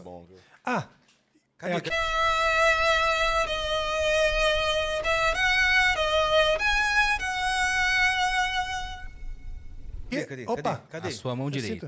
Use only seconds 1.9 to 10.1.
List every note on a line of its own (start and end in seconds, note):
1.90 3.46 E5
3.46 5.02 D#5
5.04 5.34 E5
5.34 5.95 F#5
5.95 6.58 D#5
6.58 7.19 G#5
7.19 9.06 F#5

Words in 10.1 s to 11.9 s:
cadê, cadê, Opa! cadê, cadê? A sua mão Eu direita.